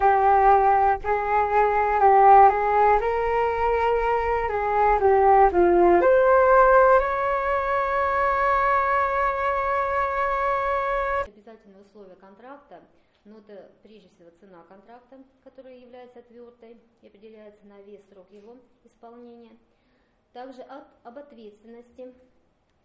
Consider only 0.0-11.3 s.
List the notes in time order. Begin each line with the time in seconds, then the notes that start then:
0.00 G4
1.04 G#4
2.00 G4
2.49 G#4
3.00 A#4
4.48 G#4
5.00 G4
5.51 F4
6.00 C5
7.00 C#5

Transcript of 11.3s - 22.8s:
обязательные условия контракта? Ну, это прежде всего цена контракта, которая является твердой и определяется на весь срок его исполнения. Также от, об ответственности